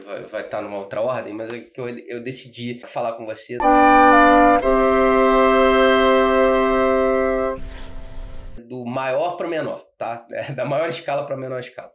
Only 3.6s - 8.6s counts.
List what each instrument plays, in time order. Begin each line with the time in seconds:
3.60 bassoon B3, clarinet D4, oboe D5, flute G5
4.11 flute F5
4.61 bassoon C4, clarinet G4, oboe C5, flute E5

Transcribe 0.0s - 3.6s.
vai, vai tá numa outra ordem, mas é que eu, eu decidi falar com você